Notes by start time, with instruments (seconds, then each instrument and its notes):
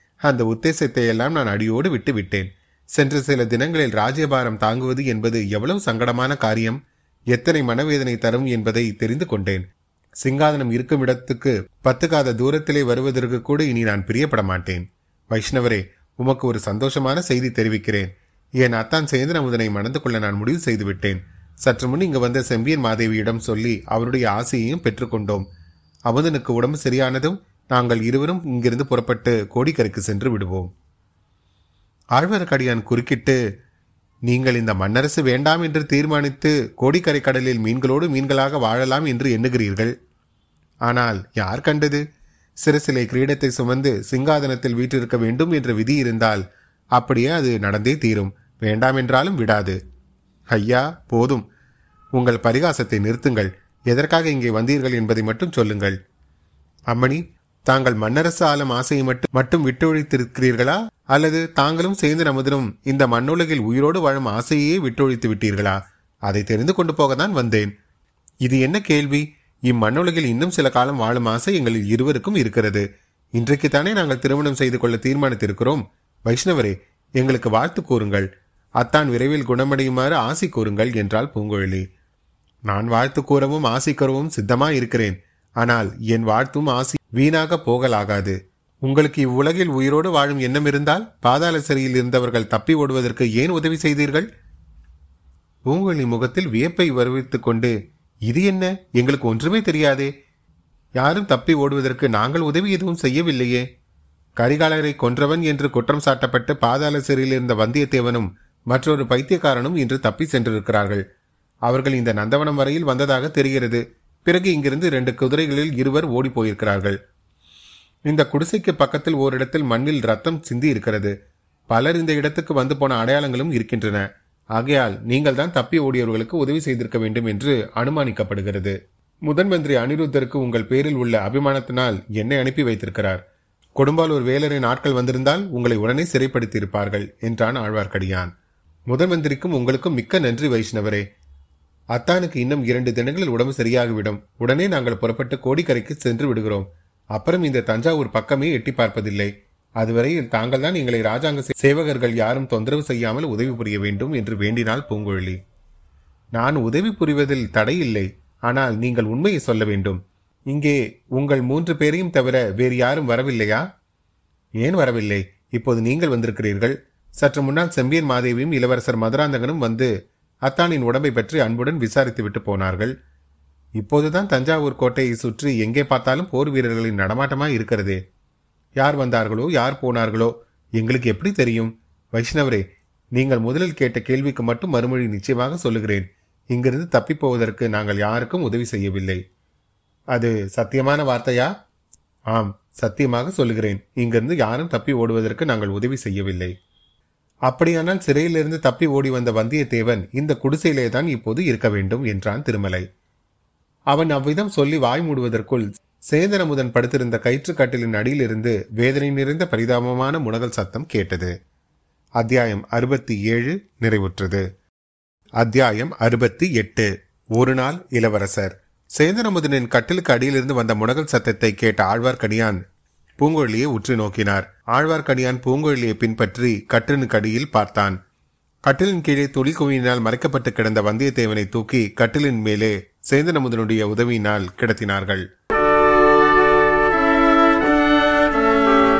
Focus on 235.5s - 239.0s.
235.50 bassoon D3, cello F#4, trumpet A4, oboe D5
236.91 bassoon C#4, cello E4, oboe E5
237.59 bassoon D4, oboe F#5
237.66 cello D4
238.31 bassoon A3, cello C#4, oboe E5
238.65 trumpet G4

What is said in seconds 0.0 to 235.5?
அந்த உத்தேசத்தை எல்லாம் நான் அடியோடு விட்டு விட்டேன் சென்ற சில தினங்களில் ராஜ்யபாரம் தாங்குவது என்பது எவ்வளவு சங்கடமான காரியம். எத்தனை மனவேதனை தரும் என்பதை தெரிந்து கொண்டேன். சிங்காதனம் இருக்கும் இடத்துக்கு பத்துக்காத தூரத்திலே வருவதற்கு கூட இனி நான் பிரியப்பட மாட்டேன். வைஷ்ணவரே உமக்கு ஒரு சந்தோஷமான செய்தி தெரிவிக்கிறேன். என் அத்தான் சேந்திர அமுதனை மணந்து கொள்ள நான் முடிவு செய்துவிட்டேன். சற்று முன் இங்கு வந்த செம்பியன் மாதேவியிடம் சொல்லி அவருடைய ஆசையையும் பெற்றுக்கொண்டோம். அமுதனுக்கு உடம்பு சரியானதும் நாங்கள் இருவரும் இங்கிருந்து புறப்பட்டு கோடிக்கரைக்கு சென்று விடுவோம். ஆழ்வார்க்கடியான் குறுக்கிட்டு நீங்கள் இந்த மன்னரசு வேண்டாம் என்று தீர்மானித்து கோடிக்கரை கடலில் மீன்களோடு மீன்களாக வாழலாம் என்று எண்ணுகிறீர்கள். ஆனால் யார் கண்டது? சிறசிலை கிரீடத்தை சுமந்து சிங்காதனத்தில் வீற்றிருக்க வேண்டும் என்ற விதி இருந்தால் அப்படியே அது நடந்தே தீரும். வேண்டாம் என்றாலும் விடாது. ஐயா போதும். உங்கள் பரிகாசத்தை நிறுத்துங்கள். எதற்காக இங்கே வந்தீர்கள் என்பதை மட்டும் சொல்லுங்கள். அம்மணி தாங்கள் மன்னரசு ஆளும் ஆசையை மட்டும் மட்டும் விட்டொழித்திருக்கிறீர்களா? அல்லது தாங்களும் சேர்ந்து நமதிலும் இந்த மண்ணுலகில் உயிரோடு வாழும் ஆசையே விட்டொழித்து விட்டீர்களா? அதை தெரிந்து கொண்டு போகத்தான் வந்தேன். இது என்ன கேள்வி? இம்மண்ணுலகில் இன்னும் சில காலம் வாழும் ஆசை எங்களில் இருவருக்கும் இருக்கிறது. இன்றைக்கு தானே நாங்கள் திருமணம் செய்து கொள்ள தீர்மானித்திருக்கிறோம். வைஷ்ணவரே எங்களுக்கு வாழ்த்து கூறுங்கள். அத்தான் விரைவில் குணமடையுமாறு ஆசி கூறுங்கள் என்றாள் பூங்குழலி நான் வாழ்த்து கூறவும் ஆசி கூறவும் சித்தமா இருக்கிறேன் ஆனால் என் வாழ்த்தும் ஆசி வீணாக போகலாகாது. உங்களுக்கு இவ்வுலகில் உயிரோடு வாழும் எண்ணம் இருந்தால் பாதாள சிறையில் இருந்தவர்கள் தப்பி ஓடுவதற்கு ஏன் உதவி செய்தீர்கள்? பூங்குழலி முகத்தில் வியப்பை வருவித்துக் கொண்டு இது என்ன? எங்களுக்கு ஒன்றுமே தெரியாதே. யாரும் தப்பி ஓடுவதற்கு நாங்கள் உதவி எதுவும் செய்யவில்லையே. கரிகாலரை கொன்றவன் என்று குற்றம் சாட்டப்பட்டு பாதாள சிறையில் இருந்த வந்தியத்தேவனும் மற்றொரு பைத்தியக்காரனும் இன்று தப்பி சென்றிருக்கிறார்கள். அவர்கள் இந்த நந்தவனம் வரையில் வந்ததாக தெரிகிறது. பிறகு இங்கிருந்து இரண்டு குதிரைகளில் இருவர் ஓடி போயிருக்கிறார்கள் இந்த குடிசைக்கு பக்கத்தில் ஓரிடத்தில் மண்ணில் ரத்தம் சிந்தி இருக்கிறது பலர் இந்த இடத்துக்கு வந்து போன அடையாளங்களும் இருக்கின்றன. ஆகையால் நீங்கள் தான் தப்பி ஓடியவர்களுக்கு உதவி செய்திருக்க வேண்டும் என்று அனுமானிக்கப்படுகிறது. முதன்மந்திரி அனிருத்தருக்கு உங்கள் பேரில் உள்ள அபிமானத்தினால் என்னை அனுப்பி வைத்திருக்கிறார். கொடும்பாலூர் வேலரின் ஆட்கள் வந்திருந்தால் உங்களை உடனே சிறைப்படுத்தி இருப்பார்கள் என்றான் ஆழ்வார்க்கடியான். முதன் மந்திரிக்கும் உங்களுக்கும் மிக்க நன்றி வைஷ்ணவரே. அத்தானுக்கு இன்னும் இரண்டு தினங்களில் உடம்பு சரியாகிவிடும். உடனே நாங்கள் புறப்பட்டு கோடிக்கரைக்கு சென்று விடுகிறோம். அப்புறம் இந்த தஞ்சாவூர் பக்கமே எட்டி பார்ப்பதில்லை. அதுவரையில் தாங்கள் தான் எங்களை ராஜாங்க சேவகர்கள் யாரும் தொந்தரவு செய்யாமல் உதவி புரிய வேண்டும் என்று வேண்டினாள் பூங்குழலி நான் உதவி புரிவதில் தடையில்லை ஆனால் நீங்கள் உண்மையை சொல்ல வேண்டும். இங்கே உங்கள் மூன்று பேரையும் தவிர வேறு யாரும் வரவில்லையா? ஏன் வரவில்லை? இப்போது நீங்கள் வந்திருக்கிறீர்கள். சற்று முன்னால் செம்பியன் மாதேவியும் இளவரசர் மதுராந்தகனும் வந்து அத்தானின் உடம்பை பற்றி அன்புடன் விசாரித்து விட்டு போனார்கள். இப்போதுதான் தஞ்சாவூர் கோட்டையை சுற்றி எங்கே பார்த்தாலும் போர் வீரர்களின் நடமாட்டமாக இருக்கிறதே. யார் வந்தார்களோ யார் போனார்களோ எங்களுக்கு எப்படி தெரியும்? வைஷ்ணவரே நீங்கள் முதலில் கேட்ட கேள்விக்கு மட்டும் மறுமொழி நிச்சயமாக சொல்லுகிறேன். இங்கிருந்து தப்பிப்போவதற்கு நாங்கள் யாருக்கும் உதவி செய்யவில்லை. அது சத்தியமான வார்த்தையா? ஆம் சத்தியமாக சொல்லுகிறேன். இங்கிருந்து யாரும் தப்பி ஓடுவதற்கு நாங்கள் உதவி செய்யவில்லை. அப்படியானால் சிறையிலிருந்து தப்பி ஓடி வந்த வந்தியத்தேவன் இந்த குடிசையிலே தான் இப்போது இருக்க வேண்டும் என்றான் திருமலை. அவன் அவ்விதம் சொல்லி வாய் மூடுவதற்குள் சேந்தனமுதன் படுத்திருந்த கயிற்றுக்கட்டிலின் அடியிலிருந்து வேதனை நிறைந்த பரிதாபமான முனகல் சத்தம் கேட்டது. அத்தியாயம் அறுபத்தி ஏழு நிறைவுற்றது. அத்தியாயம் அறுபத்தி எட்டு. ஒரு நாள் இளவரசர். சேந்தனமுதனின் கட்டிலுக்கு அடியிலிருந்து வந்த முனகல் சத்தத்தை கேட்ட ஆழ்வார்க்கடியான் பூங்கொழியை உற்று நோக்கினார். ஆழ்வார்க்கடியான் பூங்கொழியை பின்பற்றி கட்டிலுக்கு அடியில் பார்த்தான். கட்டிலின் கீழே துளி குவியினால் மறைக்கப்பட்டு கிடந்த வந்தியத்தேவனை தூக்கி கட்டிலின் மேலே சேந்தனமுதனுடைய உதவியினால் கிடத்தினார்கள்.